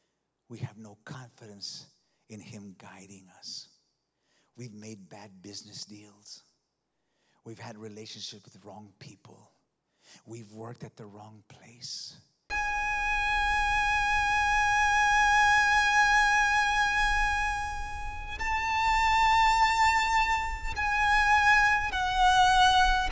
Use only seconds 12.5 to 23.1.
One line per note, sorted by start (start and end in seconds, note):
12.50 18.38 G#5
18.38 20.74 A5
20.76 21.91 G#5
21.91 23.09 F#5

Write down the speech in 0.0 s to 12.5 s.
we have no confidence in Him guiding us. We've made bad business deals. We've had relationships with wrong people. We've worked at the wrong place.